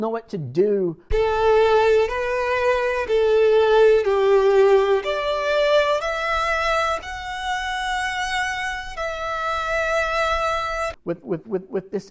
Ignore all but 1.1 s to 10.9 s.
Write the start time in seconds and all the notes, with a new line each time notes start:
1.11 A4
2.08 B4
3.07 A4
4.04 G4
5.03 D5
6.00 E5
7.02 F#5
8.96 E5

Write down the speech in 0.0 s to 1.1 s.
know what to do